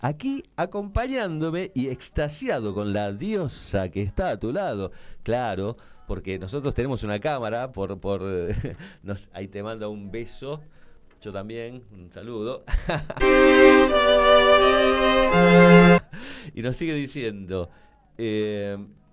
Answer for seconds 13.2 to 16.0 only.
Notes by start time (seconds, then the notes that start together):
13.20 C4 D#4 G4 C5
13.87 B3 G4 D5
14.60 C4 D#5
14.96 C5
15.27 F3 G#4 F5